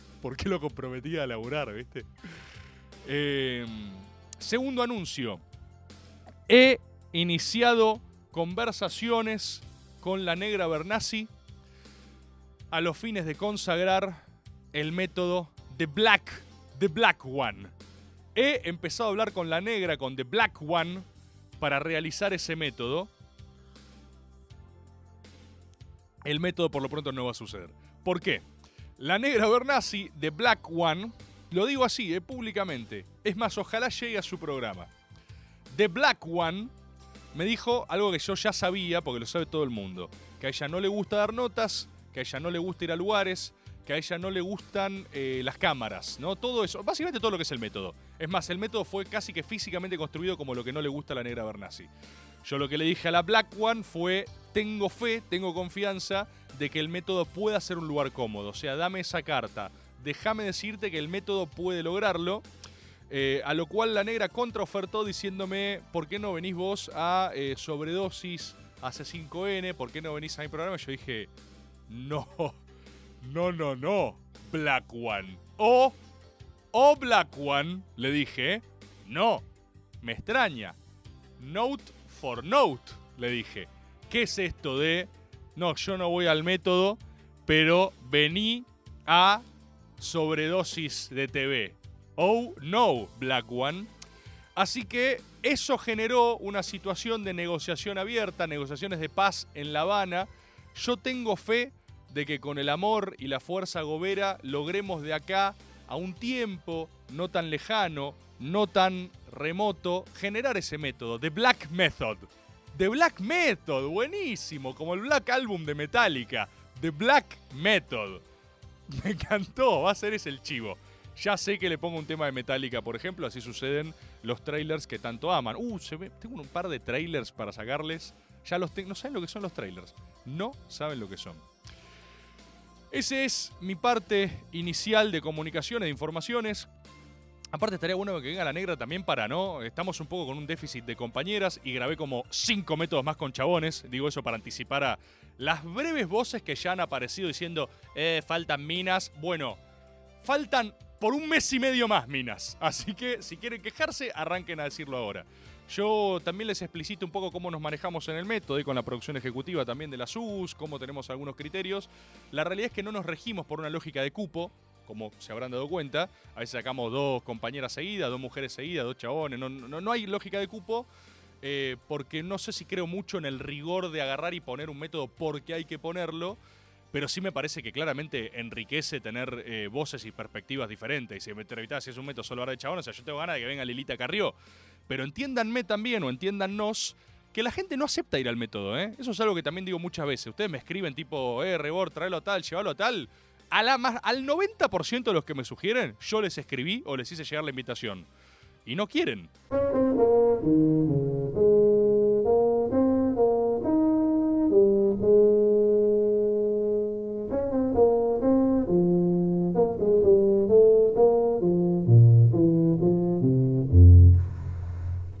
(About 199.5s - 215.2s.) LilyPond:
\new Staff \with { instrumentName = "tuba" } { \time 4/4 \tempo 4 = 131 cis'8 c'8 ais4 dis4 cis4 | gis2 ais4 c'4 | ais4 dis'2 g4 | gis1~ |
gis4 cis'8 c'8 ais4 c'4 | f2 ais8 gis8 g4 | a4 ais4 f4 ais,4 | e4 f4 c4 f,4 | }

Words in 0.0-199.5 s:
¿Por lo comprometía a laburar, viste? Eh, segundo anuncio. He iniciado conversaciones con la negra Bernasi a los fines de consagrar el método The Black, The Black One. He empezado a hablar con la negra, con The Black One, para realizar ese método. el método por lo pronto no va a suceder. ¿Por qué? La negra Bernasi de Black One, lo digo así, eh, públicamente, es más, ojalá llegue a su programa. The Black One me dijo algo que yo ya sabía, porque lo sabe todo el mundo, que a ella no le gusta dar notas, que a ella no le gusta ir a lugares, que a ella no le gustan eh, las cámaras, ¿no? Todo eso, básicamente todo lo que es el método. Es más, el método fue casi que físicamente construido como lo que no le gusta a la negra Bernasi. Yo lo que le dije a la Black One fue, tengo fe, tengo confianza de que el método pueda ser un lugar cómodo. O sea, dame esa carta, déjame decirte que el método puede lograrlo. Eh, a lo cual la negra contraofertó diciéndome, ¿por qué no venís vos a eh, sobredosis a C5N? ¿Por qué no venís a mi programa? Yo dije, no, no, no, no, Black One. O, o Black One, le dije, no, me extraña. Note for note, le dije. ¿Qué es esto de, no, yo no voy al método, pero vení a sobredosis de TV? Oh no, Black One. Así que eso generó una situación de negociación abierta, negociaciones de paz en La Habana. Yo tengo fe de que con el amor y la fuerza gobera logremos de acá a un tiempo no tan lejano, no tan remoto, generar ese método, The Black Method. The Black Method, buenísimo, como el Black Album de Metallica. The Black Method. Me encantó, va a ser ese el chivo. Ya sé que le pongo un tema de Metallica, por ejemplo, así suceden los trailers que tanto aman. Uh, tengo un par de trailers para sacarles. Ya los. No saben lo que son los trailers. No saben lo que son. Ese es mi parte inicial de comunicaciones, de informaciones. Aparte estaría bueno que venga la negra también para, ¿no? Estamos un poco con un déficit de compañeras y grabé como cinco métodos más con chabones. Digo eso para anticipar a las breves voces que ya han aparecido diciendo, eh, faltan minas. Bueno, faltan por un mes y medio más minas. Así que si quieren quejarse, arranquen a decirlo ahora. Yo también les explicito un poco cómo nos manejamos en el método y con la producción ejecutiva también de la SUS, cómo tenemos algunos criterios. La realidad es que no nos regimos por una lógica de cupo, como se habrán dado cuenta. A veces sacamos dos compañeras seguidas, dos mujeres seguidas, dos chabones. No, no, no hay lógica de cupo. eh, porque no sé si creo mucho en el rigor de agarrar y poner un método porque hay que ponerlo, pero sí me parece que claramente enriquece tener eh, voces y perspectivas diferentes. Y si me entrevistás si es un método solo ahora de chabón, o sea, yo tengo ganas de que venga Lilita Carrió. Pero entiéndanme también o entiéndannos que la gente no acepta ir al método, ¿eh? Eso es algo que también digo muchas veces. Ustedes me escriben tipo, eh, Rebor, tráelo a tal, llévalo a tal. A la más, al 90% de los que me sugieren, yo les escribí o les hice llegar la invitación. Y no quieren.